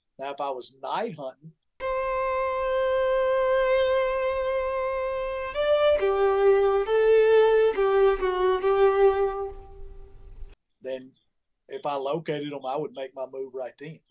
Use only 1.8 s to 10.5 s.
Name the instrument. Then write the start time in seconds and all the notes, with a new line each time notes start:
violin
1.80 C5
5.54 D5
6.00 G4
6.86 A4
7.75 G4
8.20 F#4
8.61 G4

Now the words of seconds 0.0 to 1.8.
Now, if I was night hunting,